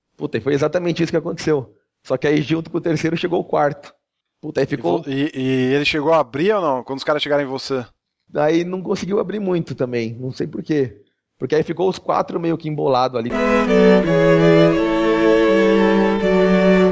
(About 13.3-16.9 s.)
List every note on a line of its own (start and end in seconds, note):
13.30 13.67 G#3
13.30 14.02 B3
13.30 13.67 B4
13.30 13.67 E5
13.67 14.03 F#3
13.67 14.03 A4
13.67 14.03 D5
14.02 14.75 E3
14.02 16.19 E4
14.02 14.76 G#4
14.02 14.39 C#5
14.39 14.73 D5
14.73 15.47 A3
14.73 16.91 A4
14.73 16.17 C#5
15.47 16.19 G3
16.20 16.91 F#3
16.20 16.91 F#4
16.20 16.91 D5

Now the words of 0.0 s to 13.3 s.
Puta, e foi exatamente isso que aconteceu. Só que aí, junto com o terceiro, chegou o quarto. Puta, aí E, ficou. e- e ele chegou a abrir ou não? Quando os caras chegaram em você? Aí não conseguiu abrir muito também. Não sei porquê. Porque aí ficou os quatro meio que embolados ali.